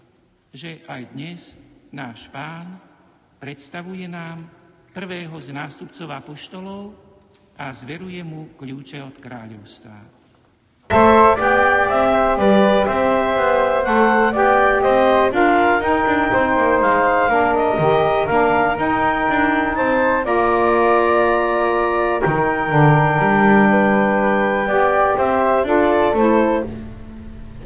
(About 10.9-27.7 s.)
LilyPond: <<
  \new Staff \with { instrumentName = "clarinet" } { \time 4/4 \tempo 4 = 122 e''4 g''4 e''4 d''4 | e''2 fis''4 g''4 | dis''4 f''4 g''2 | f''4. dis''4. f''4 |
g''2 a''4 ais''4~ | ais''2. g''4~ | g''1~ | g''4 e''4 d''4 c''4 | }
  \new Staff \with { instrumentName = "flute" } { \time 4/4 c''4 d''4. c''8 b'4 | c''2. d''4 | c''4 ais'2 c''4~ | c''4 ais'2.~ |
ais'2 c''4 d''4~ | d''2. ais'4~ | ais'2 b'2 | d''4 c''4 a'2 | }
  \new Staff \with { instrumentName = "saxophone" } { \time 4/4 a'4 g'2.~ | g'2 a'4 g'4~ | g'4 f'4 dis'2~ | dis'4 d'4 g'4 d'4 |
dis'2. f'4~ | f'2. dis'4 | d'1 | g'2 f'4 e'4 | }
  \new Staff \with { instrumentName = "double bass" } { \time 4/4 a4 b4 c'4 g4 | c'4 b4 a4 b4 | c'4 d'4 dis'8 d'8 c'8 ais8 | gis4 ais4 dis4 ais4 |
dis'4 d'4 c'4 ais4~ | ais2. dis4 | d4 g2. | b4 c'4 d'4 a4 | }
>>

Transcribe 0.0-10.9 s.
že aj dnes náš pán predstavuje nám prvého z nástupcov apoštolov a zveruje mu kľúče od kráľovstva.